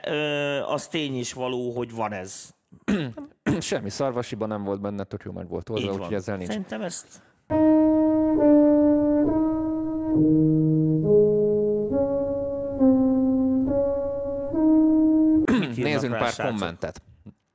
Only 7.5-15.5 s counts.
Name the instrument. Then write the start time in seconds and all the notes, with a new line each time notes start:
tuba
7.50 D#4
8.37 D4
9.26 D#4
10.15 D#3
11.03 G#3
11.90 C#4
12.78 C4
13.66 C#4
14.52 D#4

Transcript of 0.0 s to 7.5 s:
ö, az tény is való, hogy van ez. Semmi szarvasiban nem volt benne, tök jó meg volt oldva, úgyhogy ezzel nincs. Szerintem ezt